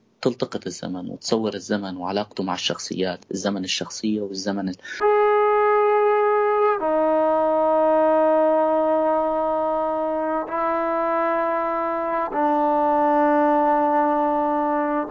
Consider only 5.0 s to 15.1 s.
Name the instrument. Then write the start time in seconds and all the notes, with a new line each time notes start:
trombone
5.00 G#4
6.79 D#4
10.47 E4
12.32 D4